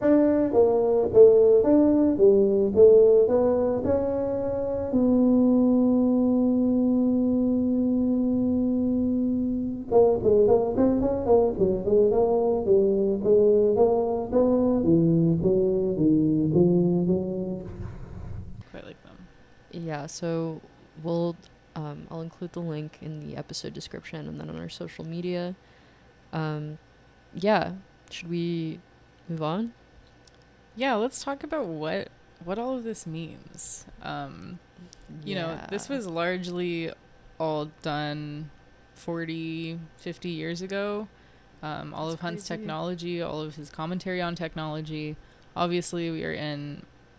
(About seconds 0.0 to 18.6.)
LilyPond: \new Staff \with { instrumentName = "tuba" } { \time 4/4 \tempo 4 = 109 d'4 ais4 a4 d'4 | g4 a4 b4 cis'4~ | cis'4 b2.~ | b1~ |
b2 ais8 gis8 ais8 c'8 | cis'8 ais8 fis8 gis8 ais4 g4 | gis4 ais4 b4 e4 | fis4 dis4 f4 fis4 | }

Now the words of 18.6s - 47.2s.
Quite like them. Yeah, so we'll um, I'll include the link in the episode description and then on our social media. Um, yeah, should we move on? Yeah, let's talk about what what all of this means. Um, you know, this was largely all done 40, 50 years ago. Um, all That's of Hunt's crazy. technology, all of his commentary on technology. Obviously, we are in